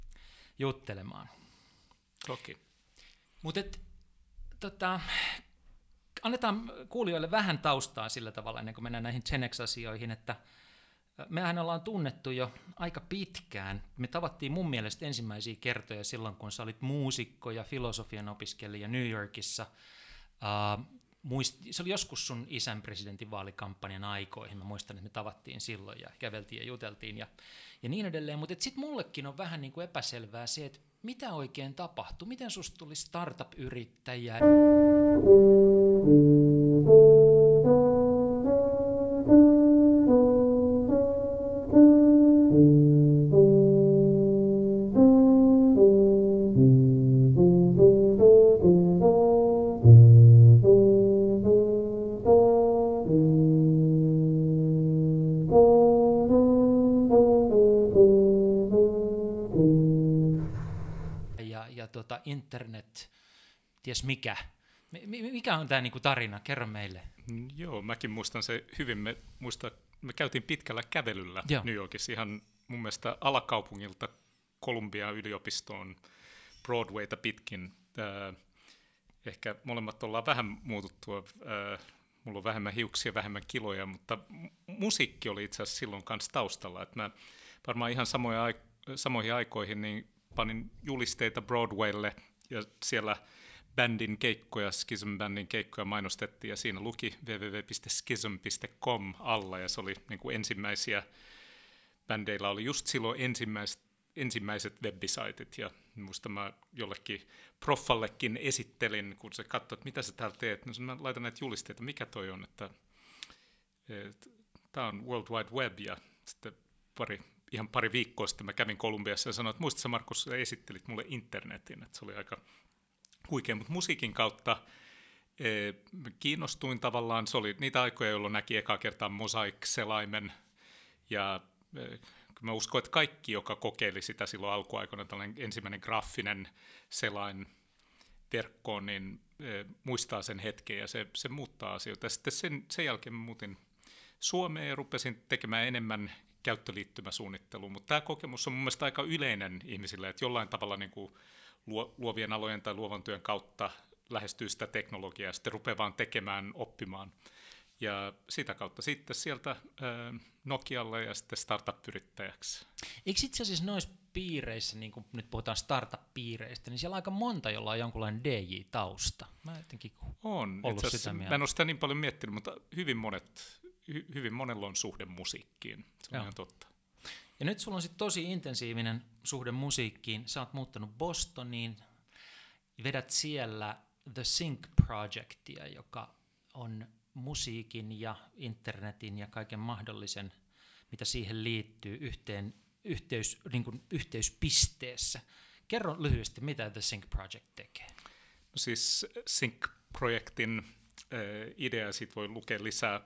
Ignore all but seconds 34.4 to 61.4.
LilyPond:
\new Staff \with { instrumentName = "tuba" } { \time 4/4 \tempo 4 = 74 d'4 g4 d4 a4 | b4 cis'4 d'4 b4 | cis'4 d'4 d4 g4~ | g4 c'4 g4 c4 |
f8 g8 a8 f8 ais4 ais,4 | g4 gis4 ais4 dis4~ | dis2 ais4 b4 | ais8 gis8 g4 gis4 dis4 | }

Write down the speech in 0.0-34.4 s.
juttelemaan. Toki. Mutta tota, annetaan kuulijoille vähän taustaa sillä tavalla ennen kuin mennään näihin Genex-asioihin, että– mehän ollaan tunnettu jo aika pitkään. Me tavattiin mun mielestä ensimmäisiä kertoja silloin, kun sä olit muusikko ja filosofian opiskelija New Yorkissa. Uh, muist, se oli joskus sun isän presidentinvaalikampanjan aikoihin. Mä muistan, että me tavattiin silloin ja käveltiin ja juteltiin ja, ja niin edelleen. Mutta sitten mullekin on vähän niin kuin epäselvää se, että mitä oikein tapahtui? Miten susta tuli startup-yrittäjä